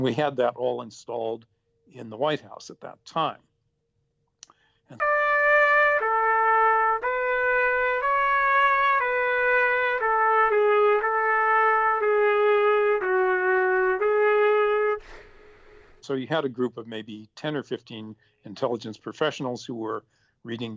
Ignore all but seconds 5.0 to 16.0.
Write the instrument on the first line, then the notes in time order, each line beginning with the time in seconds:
trumpet
5.00 D5
6.00 A4
7.02 B4
8.01 C#5
9.00 B4
10.01 A4
10.50 G#4
11.02 A4
12.01 G#4
13.01 F#4
14.00 G#4